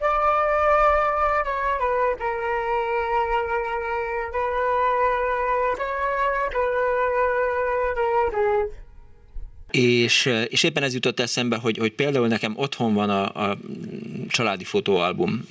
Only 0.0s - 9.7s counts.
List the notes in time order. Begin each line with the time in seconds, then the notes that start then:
0.00 D5
1.44 C#5
1.79 B4
2.19 A#4
4.32 B4
5.78 C#5
6.53 B4
7.95 A#4
8.32 G#4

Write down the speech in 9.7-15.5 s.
És, és éppen ez jutott eszembe, hogy, hogy például nekem otthon van a, a családi fotóalbum.